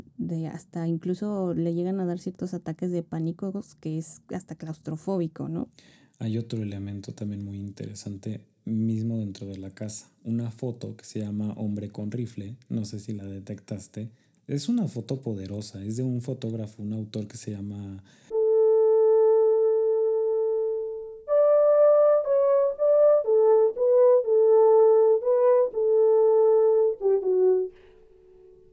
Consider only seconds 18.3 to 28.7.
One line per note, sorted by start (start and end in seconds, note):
18.30 21.27 A4
21.27 22.24 D5
22.24 22.74 C#5
22.78 23.24 D5
23.24 23.74 A4
23.76 24.24 B4
24.24 25.21 A4
25.21 25.71 B4
25.73 26.97 A4
27.00 27.21 G4
27.21 27.71 F#4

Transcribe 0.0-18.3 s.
de hasta incluso le llegan a dar ciertos ataques de pánico que es hasta claustrofóbico, ¿no? Hay otro elemento también muy interesante mismo dentro de la casa, una foto que se llama Hombre con rifle, no sé si la detectaste, es una foto poderosa, es de un fotógrafo, un autor que se llama